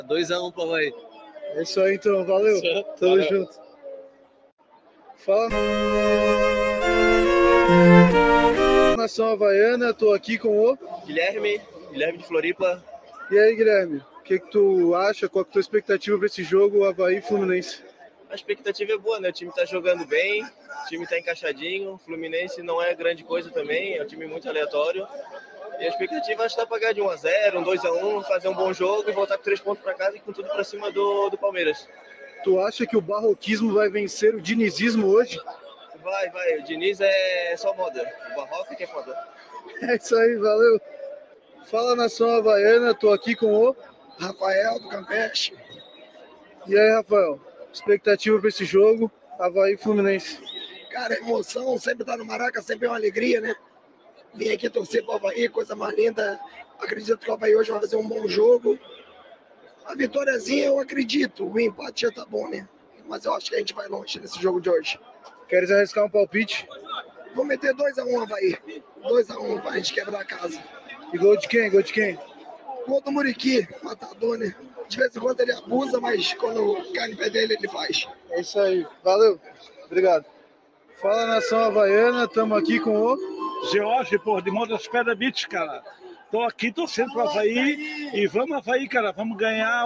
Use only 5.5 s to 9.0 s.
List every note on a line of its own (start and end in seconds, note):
5.50 6.81 G#3
5.50 6.82 G#4
5.50 7.43 C5
5.50 6.80 D#5
6.80 7.24 A3
6.80 8.12 F4
6.80 7.24 F5
7.24 7.68 A#3
7.24 7.66 C#5
7.47 7.85 A#4
7.66 8.10 F3
7.66 8.09 C5
7.85 8.07 A4
8.09 8.54 A#3
8.09 8.53 D4
8.09 8.52 A#4
8.09 8.54 A#4
8.53 8.95 C4
8.53 8.95 D#4
8.53 8.95 G4
8.53 8.95 D#5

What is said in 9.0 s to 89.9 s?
nação havaiana, tô aqui com o Guilherme, Guilherme de Floripa. E aí, Guilherme, o que, que tu acha? Qual que é a tua expectativa para esse jogo, Havaí Fluminense? A expectativa é boa, né? O time tá jogando bem, o time tá encaixadinho. O Fluminense não é grande coisa também, é um time muito aleatório. E a expectativa é estar para ganhar de 1x0, um 2x1, fazer um bom jogo e voltar com três pontos para casa e com tudo para cima do, do Palmeiras. Tu acha que o barroquismo vai vencer o dinizismo hoje? Vai, vai, o Diniz é só moda. O Barroca que é foda. É isso aí, valeu. Fala nação havaiana, tô aqui com o Rafael do Campeche. E aí, Rafael, expectativa para esse jogo, Havaí Fluminense. Cara, emoção, sempre tá no Maraca, sempre é uma alegria, né? Vim aqui torcer pro Havaí, coisa mais linda. Acredito que o Havaí hoje vai fazer um bom jogo. A vitóriazinha eu acredito, o empate já tá bom, né? Mas eu acho que a gente vai longe nesse jogo de hoje. Queres arriscar um palpite? Vou meter 2x1 Havaí. 2x1 pra gente quebrar a casa. E gol de quem? Gol de quem? Gol do Muriqui, matador, né? De vez em quando ele abusa, mas quando cai no pé dele, ele faz. É isso aí, valeu. Obrigado. Fala nação havaiana, estamos aqui com o George, pô, de Montes Pedras Beach, cara. Tô aqui torcendo pro Havaí e vamos Havaí, cara. Vamos ganhar